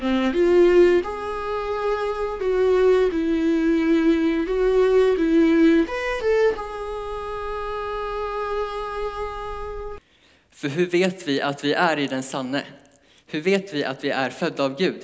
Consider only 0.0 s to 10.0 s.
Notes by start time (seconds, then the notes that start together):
0.00 C4
0.33 F4
1.03 G#4
2.40 F#4
3.11 E4
4.47 F#4
5.17 E4
5.87 B4
6.20 A4
6.55 G#4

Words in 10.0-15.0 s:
För hur vet vi att vi är i den sanne? Hur vet vi att vi är födda av Gud?